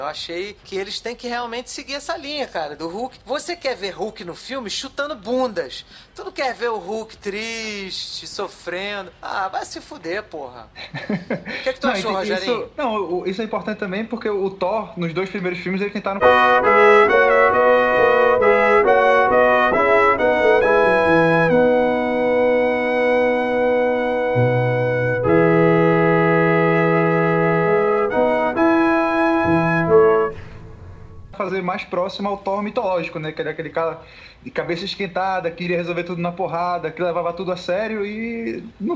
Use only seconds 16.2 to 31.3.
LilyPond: <<
  \new Staff \with { instrumentName = "trumpet" } { \time 4/4 \tempo 4 = 136 dis''4 e''4 fis''8 e''8 dis''4~ | dis''4 e''4 fis''4 dis''4 | e''4 fis''4 gis''2 | fis''1~ |
fis''1~ | fis''8 e''2.~ e''8~ | e''2. fis''4 | gis''2. cis''4 | }
  \new Staff \with { instrumentName = "horn" } { \time 4/4 b'2 cis''4 b'4~ | b'2 cis''4 b'4 | gis'4 b'2.~ | b'1~ |
b'1~ | b'1~ | b'1~ | b'2. a'4 | }
  \new Staff \with { instrumentName = "trombone" } { \time 4/4 fis'4 gis'4 fis'2~ | fis'4 gis'4 fis'2 | e'4 dis'4 e'2 | dis'1~ |
dis'1~ | dis'8 gis'2.~ gis'8~ | gis'2. dis'4 | e'1 | }
  \new Staff \with { instrumentName = "tuba" } { \time 4/4 b4 gis4 ais4 b4 | ais4 gis4 ais4 b4 | cis'4 b8 a8 gis8 fis8 e4 | b1~ |
b2~ b8 b,4.~ | b,8 e2.~ e8~ | e2 gis4 b4 | e'2 e4 a4 | }
>>